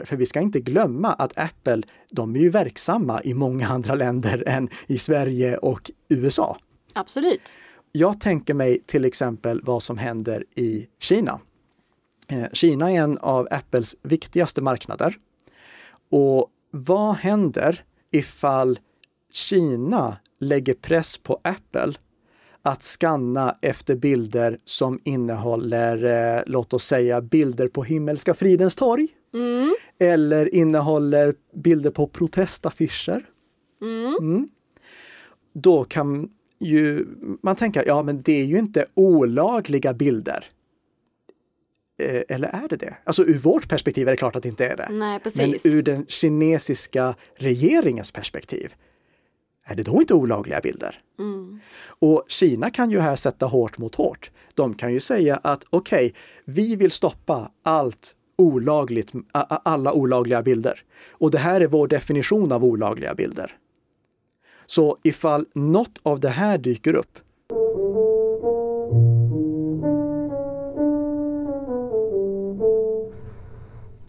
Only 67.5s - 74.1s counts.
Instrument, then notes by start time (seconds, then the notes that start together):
tuba
67.50 A3
67.74 G3
67.93 A3
68.42 A#3
68.90 A#2
69.30 D#3
69.82 D4
70.28 C#4
70.76 D4
71.45 C#4
71.67 B3
71.90 A3
72.10 G3
72.60 A3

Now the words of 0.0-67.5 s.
För vi ska inte glömma att Apple, de är ju verksamma i många andra länder än i Sverige och USA. Absolut. Jag tänker mig till exempel vad som händer i Kina. Eh, Kina är en av Apples viktigaste marknader. Och vad händer ifall Kina lägger press på Apple att skanna efter bilder som innehåller, eh, låt oss säga, bilder på Himmelska fridens torg. Mm. Eller innehåller bilder på protestaffischer. Mm. Mm. Då kan ju, man tänker, ja men det är ju inte olagliga bilder. Eh, eller är det det? Alltså ur vårt perspektiv är det klart att det inte är det. Nej, men ur den kinesiska regeringens perspektiv, är det då inte olagliga bilder? Mm. Och Kina kan ju här sätta hårt mot hårt. De kan ju säga att okej, okay, vi vill stoppa allt olagligt, alla olagliga bilder. Och det här är vår definition av olagliga bilder. Så ifall något av det här dyker upp,